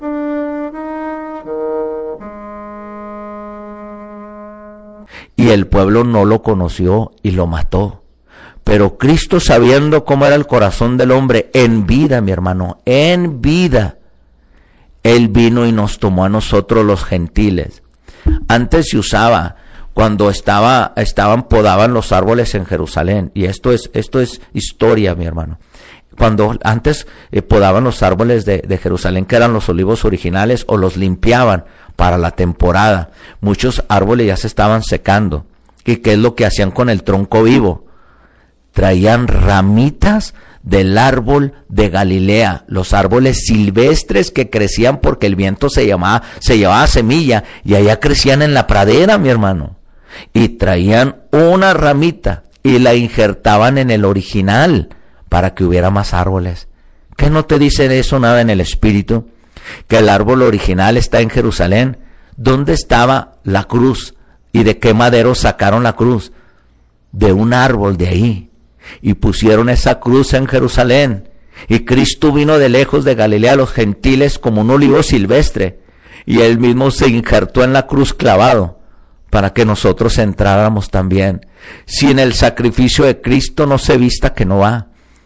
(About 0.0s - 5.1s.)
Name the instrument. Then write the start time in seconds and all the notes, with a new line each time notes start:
bassoon
0.00 D4
0.72 D#4
1.44 D#3
2.19 G#3